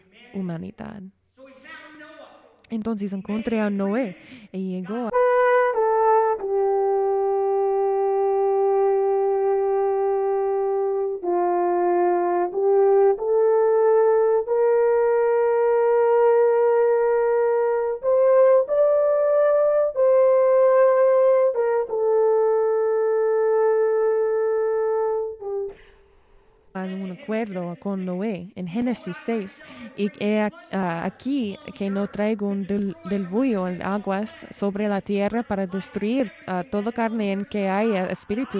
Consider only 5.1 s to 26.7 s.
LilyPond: \new Staff \with { instrumentName = "horn" } { \time 4/4 \tempo 4 = 93 b'4 a'4 g'2~ | g'1~ | g'4. f'2 g'8~ | g'8 a'2 ais'4.~ |
ais'1 | c''4 d''2 c''4~ | c''4. ais'8 a'2~ | a'2.~ a'8 g'8 | }